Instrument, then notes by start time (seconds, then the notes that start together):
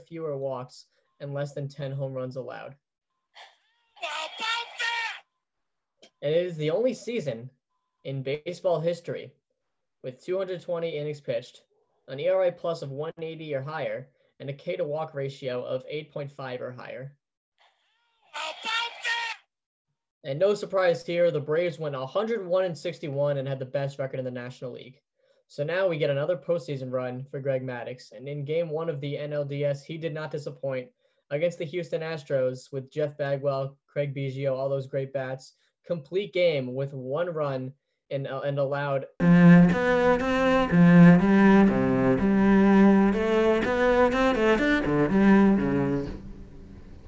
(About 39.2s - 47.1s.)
cello
39.20 F3
39.72 B3
40.20 C4
40.71 F3
41.19 G3
41.69 C3
42.19 G3
43.13 A3
43.64 B3
44.12 C4
44.35 A3
44.58 D4
44.85 D3
45.09 G3
45.57 C#3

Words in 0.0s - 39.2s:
fewer walks, and less than 10 home runs allowed. How about that? And it is the only season in baseball history with 220 innings pitched, an ERA plus of 180 or higher, and a K to walk ratio of 8.5 or higher. How about that? And no surprise here, the Braves went 101 and 61 and had the best record in the National League. So now we get another postseason run for Greg Maddux. And in game one of the NLDS, he did not disappoint against the Houston Astros with Jeff Bagwell, Craig Biggio, all those great bats. Complete game with one run and, uh, and allowed